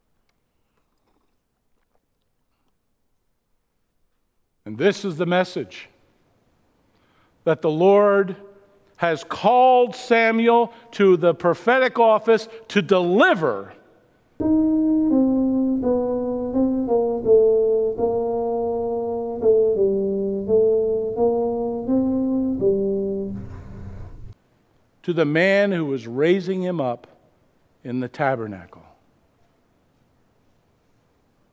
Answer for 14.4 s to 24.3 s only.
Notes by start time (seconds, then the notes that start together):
14.40 D#4
15.10 C4
15.82 B3
16.53 C4
16.87 A#3
17.24 A3
17.97 A#3
19.41 A3
19.75 G3
20.46 A3
21.16 A#3
21.87 C4
22.59 G3